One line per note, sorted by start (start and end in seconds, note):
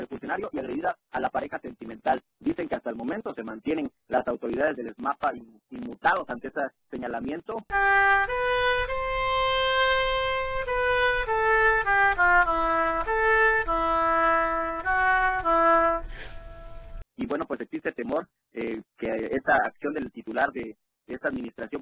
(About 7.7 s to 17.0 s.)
7.70 8.27 G4
8.27 8.87 B4
8.87 10.65 C5
10.66 11.26 B4
11.27 11.85 A4
11.85 12.14 G4
12.17 12.44 F4
12.44 13.04 E4
13.06 13.65 A4
13.65 14.83 E4
14.83 15.43 F#4
15.43 16.02 E4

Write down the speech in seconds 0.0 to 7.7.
el funcionario y agredida a la pareja sentimental. Dicen que hasta el momento se mantienen las autoridades del SMAPA inmutados ante ese señalamiento